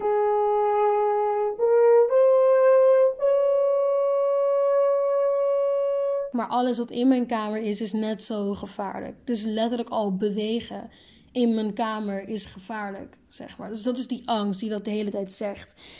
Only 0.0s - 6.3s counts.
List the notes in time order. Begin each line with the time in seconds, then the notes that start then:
0.00 G#4
1.58 A#4
2.09 C5
3.19 C#5